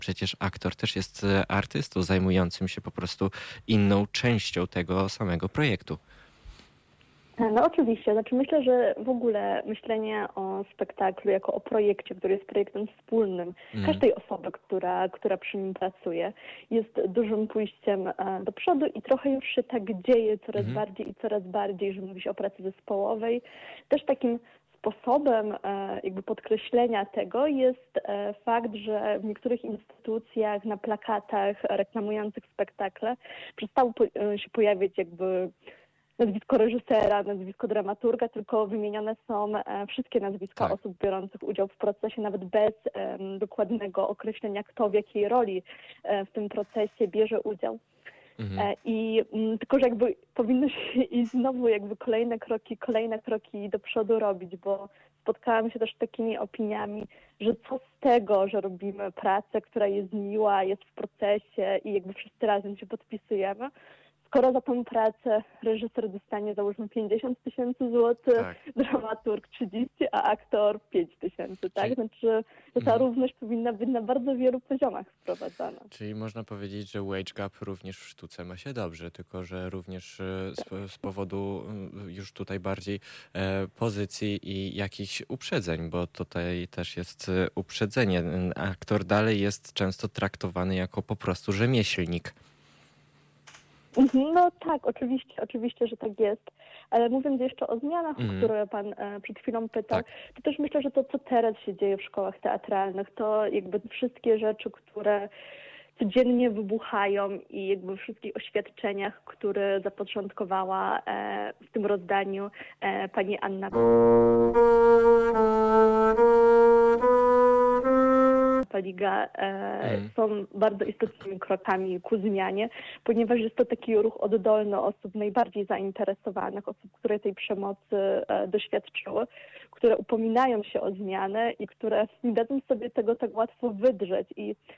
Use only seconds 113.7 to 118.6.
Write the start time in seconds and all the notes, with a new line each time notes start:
113.72 A#2
114.53 A#3
115.33 A3
116.15 A#3
116.99 B3
117.82 C4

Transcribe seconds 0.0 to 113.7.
Przecież aktor też jest e, artystą zajmującym się po prostu inną częścią tego samego projektu. No oczywiście, znaczy myślę, że w ogóle myślenie o spektaklu jako o projekcie, który jest projektem wspólnym mm. każdej osoby, która, która przy nim pracuje, jest dużym pójściem e, do przodu i trochę już się tak dzieje coraz mm. bardziej i coraz bardziej, że mówi się o pracy zespołowej. Też takim sposobem e, jakby podkreślenia tego jest e, fakt, że w niektórych instytucjach na plakatach reklamujących spektakle przestało się pojawiać jakby nazwisko reżysera, nazwisko dramaturga, tylko wymienione są e, wszystkie nazwiska tak. osób biorących udział w procesie, nawet bez um, dokładnego określenia, kto w jakiej roli e, w tym procesie bierze udział. Mhm. E, I m, mm, tylko, że jakby powinno się i znowu jakby kolejne kroki, kolejne kroki do przodu robić, bo spotkałam się też z takimi opiniami, że co z tego, że robimy pracę, która jest miła, jest w procesie i jakby wszyscy razem się podpisujemy, skoro za tą pracę reżyser dostanie załóżmy 50 tysięcy złotych, tak. dramaturg 30, a aktor 5 tysięcy, tak? Czyli... Znaczy, że ta mhm. równość powinna być na bardzo wielu poziomach wprowadzana. Czyli można powiedzieć, że wage gap również w sztuce ma się dobrze, tylko że również e, z, z powodu e, już tutaj bardziej e, pozycji i jakichś uprzedzeń, bo tutaj też jest uprzedzenie. Aktor dalej jest często traktowany jako po prostu rzemieślnik. Mhm, no tak, oczywiście, oczywiście, że tak jest. Ale mówiąc jeszcze o zmianach, mm. o które pan e, przed chwilą pytał, tak. to też myślę, że to, co teraz się dzieje w szkołach teatralnych, to jakby wszystkie rzeczy, które codziennie wybuchają i jakby wszystkich oświadczeniach, które zapoczątkowała e, w tym rozdaniu e, pani Anna